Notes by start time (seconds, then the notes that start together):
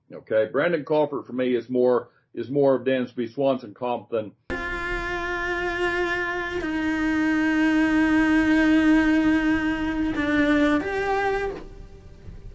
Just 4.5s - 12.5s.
4.50 F4
6.60 D#4
10.15 D4
10.80 G4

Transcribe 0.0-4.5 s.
Okay, Brandon Crawford for me is more is more of Dansby Swanson comp than